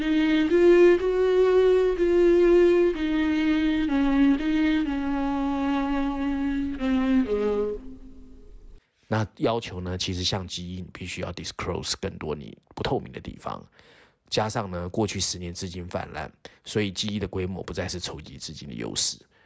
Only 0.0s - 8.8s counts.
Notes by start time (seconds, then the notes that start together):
0.00 D#4
0.50 F4
0.99 F#4
1.97 F4
2.95 D#4
3.88 C#4
4.39 D#4
4.85 C#4
6.79 C4
7.25 G#3